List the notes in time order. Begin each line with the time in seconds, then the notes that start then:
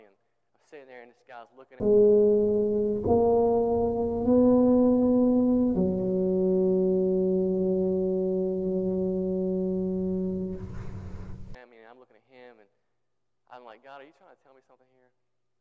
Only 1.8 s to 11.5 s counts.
1.80 G#3
3.07 A#3
4.25 B3
5.75 F#3